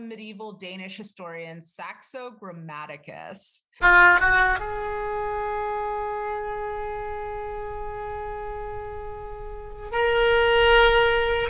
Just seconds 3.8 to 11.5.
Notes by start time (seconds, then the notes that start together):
3.81 F4
4.19 F#4
4.59 G#4
9.91 A#4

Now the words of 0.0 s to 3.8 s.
medieval Danish historian Saxo Grammaticus.